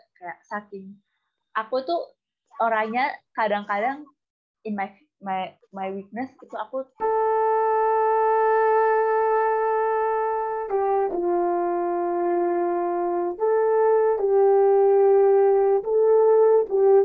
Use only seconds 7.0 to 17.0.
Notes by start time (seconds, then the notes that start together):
7.00 A4
10.69 G4
11.12 F4
13.38 A4
14.18 G4
15.83 A4
16.69 G4